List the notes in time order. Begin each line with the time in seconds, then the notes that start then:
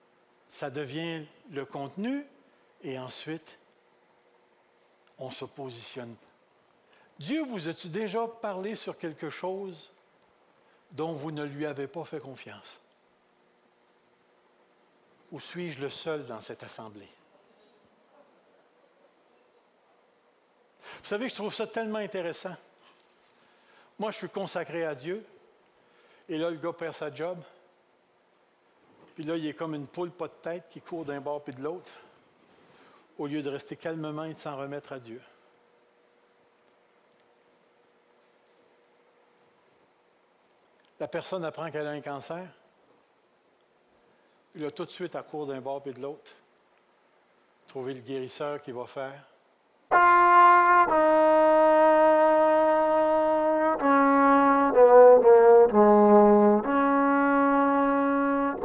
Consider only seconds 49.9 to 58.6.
49.92 F4
50.88 D#4
53.79 C#4
54.73 B3
55.20 A#3
55.69 G#3
56.63 C#4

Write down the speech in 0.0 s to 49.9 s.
ça devient le contenu, et ensuite, on se positionne. Dieu vous a-tu déjà parlé sur quelque chose dont vous ne lui avez pas fait confiance? Ou suis-je le seul dans cette assemblée? Vous savez, je trouve ça tellement intéressant. Moi, je suis consacré à Dieu. Et là, le gars perd sa job. Puis là, il est comme une poule pas de tête qui court d'un bord puis de l'autre, au lieu de rester calmement et de s'en remettre à Dieu. La personne apprend qu'elle a un cancer. Puis là, tout de suite, elle court d'un bord puis de l'autre. Trouver le guérisseur qui va faire,